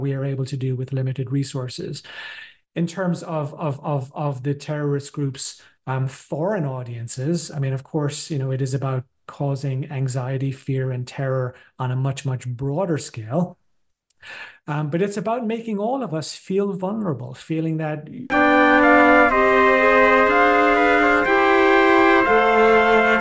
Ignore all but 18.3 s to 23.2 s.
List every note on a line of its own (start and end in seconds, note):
18.30 19.29 B3
18.30 19.28 D4
18.30 19.30 D5
18.30 18.80 G5
18.82 19.30 F5
19.29 20.27 C4
19.29 19.78 G4
19.29 20.75 C5
19.29 20.29 D#5
19.78 21.25 G#4
20.27 21.25 D4
20.27 21.25 F5
20.75 21.00 B4
21.02 23.20 C5
21.25 22.24 E4
21.25 22.24 G4
21.25 22.23 G5
22.24 23.20 A3
22.24 23.20 A4
22.24 23.20 F5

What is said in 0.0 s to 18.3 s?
we are able to do with limited resources. In terms of of of of the terrorist groups' um, foreign audiences, I mean, of course, you know, it is about causing anxiety, fear, and terror on a much much broader scale. Um, but it's about making all of us feel vulnerable, feeling that